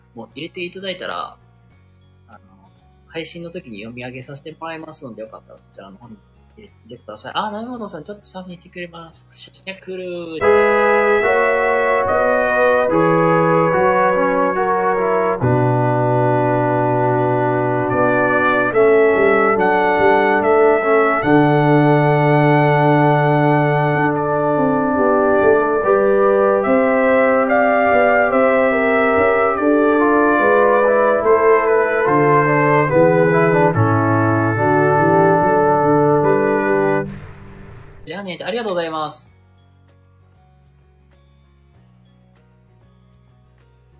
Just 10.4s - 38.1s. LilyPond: <<
  \new Staff \with { instrumentName = "trumpet" } { \time 4/4 \tempo 4 = 72 e''2 dis''4 cis''4~ | cis''2 b'2~ | b'4 d''4 e''4 fis''4 | e''4 fis''2.~ |
fis''8 d''2. e''8~ | e''8 f''4 e''4. d''4~ | d''4 c''8 b'8 c''4 b'4 | a'2. b'4 | }
  \new Staff \with { instrumentName = "horn" } { \time 4/4 b'4 cis''4. b'4.~ | b'4 ais'4 fis'2~ | fis'2 a'2~ | a'1~ |
a'4. g'8. a'16 b'4 c''8~ | c''8 d''4 c''8 ais'4 a'4 | b'4 a'2 gis'4 | e'4 fis'8 g'8 a'4. g'8 | }
  \new Staff \with { instrumentName = "trombone" } { \time 4/4 gis'4 fis'2 gis'4 | fis'8 cis'8 fis'8 e'8 d'2~ | d'2 cis'4 d'4~ | d'8 cis'8 d'2.~ |
d'2~ d'8 g'4.~ | g'2.~ g'8 f'8~ | f'8 e'4. f'8 d'8 b8 e'16 d'16 | cis'4 d'2. | }
  \new Staff \with { instrumentName = "tuba" } { \time 4/4 gis4 ais4 b4 e4 | fis2 b,2~ | b,4 b4 a8 g8 fis8 g8 | a4 d2.~ |
d16 d'8. c'8 b8 a8 g4 c'8~ | c'4 b8 c'4 cis'8 d'4 | gis4 a4 d4 e4 | a,4 d8 e8 fis8 d8 g4 | }
>>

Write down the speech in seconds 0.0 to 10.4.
もう入れていただいたら、あの、配信の時に読み上げさせてもらいますので、よかったらそちらの方に入れてください。あ、なるほどさん、ちょっとサーフィンしてくれます。してくる。